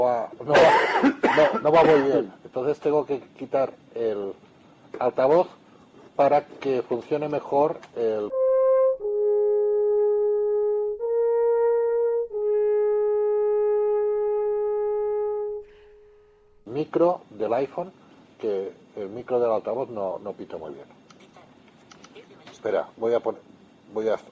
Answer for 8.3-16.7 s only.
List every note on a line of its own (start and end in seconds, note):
8.30 8.97 C5
9.00 10.99 G#4
10.99 12.30 A#4
12.30 15.64 G#4